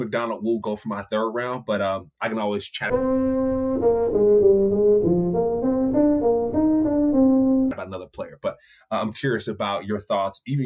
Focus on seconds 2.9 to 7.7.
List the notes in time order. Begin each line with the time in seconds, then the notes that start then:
2.90 C4
3.81 A#3
4.13 G#3
4.40 G3
4.70 G#3
5.03 F3
5.33 A#3
5.62 C4
5.93 D4
6.21 A#3
6.53 D#4
6.84 D4
7.12 C4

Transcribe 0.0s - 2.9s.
McDonald will go for my third round, but um, I can always chat